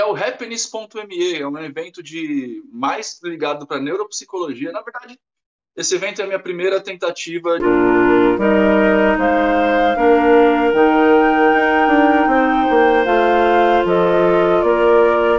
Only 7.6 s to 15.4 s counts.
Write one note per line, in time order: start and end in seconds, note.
7.60 8.37 A#2
7.60 8.38 D4
7.60 8.38 F4
7.60 8.39 A#4
8.37 9.15 G3
8.37 9.94 D#4
8.37 9.16 A#4
8.37 9.18 D#5
9.17 9.95 G#3
9.17 9.96 C5
9.17 10.71 F5
9.96 10.73 A#3
9.96 10.73 D4
9.96 12.30 A#4
10.71 11.51 D#3
10.71 13.04 D#4
10.71 13.05 G5
11.53 11.87 D#4
11.87 12.26 D4
12.26 12.65 C4
12.26 13.86 C5
12.69 13.05 A#3
13.04 13.83 A3
13.04 15.38 F4
13.04 13.83 F5
13.85 14.62 F3
13.85 14.64 A4
13.85 14.61 D#5
14.61 15.38 A#3
14.61 15.38 A#4
14.61 15.38 D5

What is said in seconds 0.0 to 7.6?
o happiness.me, é um evento de mais ligado para neuropsicologia. Na verdade, esse evento é a minha primeira tentativa